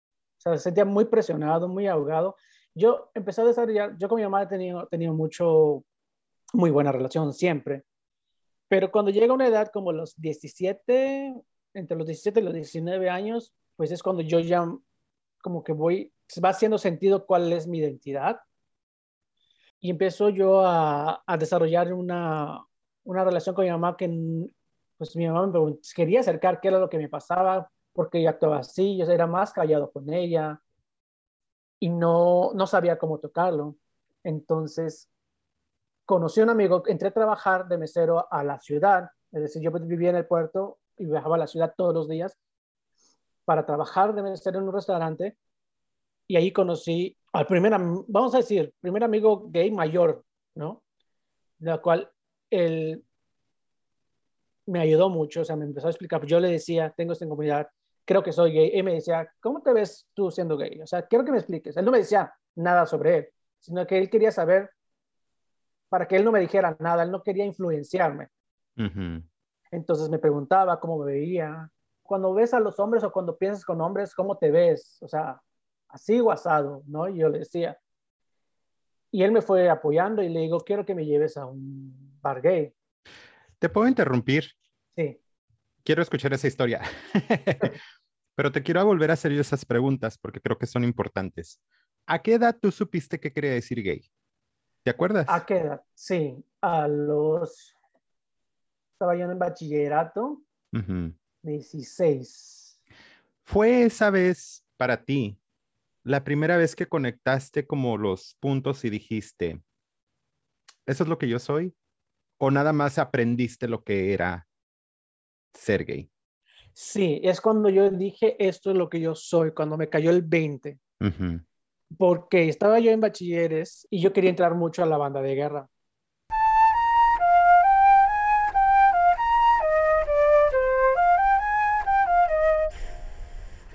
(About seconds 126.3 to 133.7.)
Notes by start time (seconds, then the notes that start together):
126.30 A5
126.73 A#5
127.18 F5
127.62 G5
128.06 G#5
128.53 G5
128.92 F5
129.17 A#5
129.60 D#5
130.06 D5
130.52 C5
130.95 F5
131.17 G5
131.38 G#5
131.85 G5
132.06 F5
132.28 D#5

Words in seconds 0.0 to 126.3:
o sea, me sentía muy presionado, muy ahogado. Yo empecé a desarrollar, yo con mi mamá he tenido, tenido mucho, muy buena relación siempre, pero cuando llega una edad como los 17, entre los 17 y los 19 años, pues es cuando yo ya como que voy va haciendo sentido cuál es mi identidad. Y empiezo yo a, a desarrollar una, una, relación con mi mamá que, pues mi mamá me quería acercar qué era lo que me pasaba, porque ella actuaba así, yo era más callado con ella y no, no sabía cómo tocarlo. Entonces, conocí a un amigo, entré a trabajar de mesero a la ciudad, es decir, yo vivía en el puerto y viajaba a la ciudad todos los días para trabajar de mesero en un restaurante y ahí conocí al primer, vamos a decir, primer amigo gay mayor, ¿no? La cual él me ayudó mucho, o sea, me empezó a explicar, yo le decía, tengo esta comunidad, creo que soy gay, y me decía, ¿cómo te ves tú siendo gay? O sea, quiero que me expliques. Él no me decía nada sobre él, sino que él quería saber, para que él no me dijera nada, él no quería influenciarme. Uh -huh. Entonces me preguntaba cómo me veía. Cuando ves a los hombres o cuando piensas con hombres, ¿cómo te ves? O sea, así o asado, ¿no? Y yo le decía. Y él me fue apoyando y le digo, quiero que me lleves a un bar gay. ¿Te puedo interrumpir? Sí. Quiero escuchar esa historia. Pero te quiero volver a hacer yo esas preguntas porque creo que son importantes. ¿A qué edad tú supiste que quería decir gay? ¿Te acuerdas? ¿A qué edad? Sí, a los... Estaba yo en bachillerato, uh -huh. 16. ¿Fue esa vez para ti la primera vez que conectaste como los puntos y dijiste, ¿eso es lo que yo soy? ¿O nada más aprendiste lo que era ser gay? Sí, es cuando yo dije, esto es lo que yo soy, cuando me cayó el 20. Porque estaba yo en bachilleres y yo quería entrar mucho a la banda de guerra.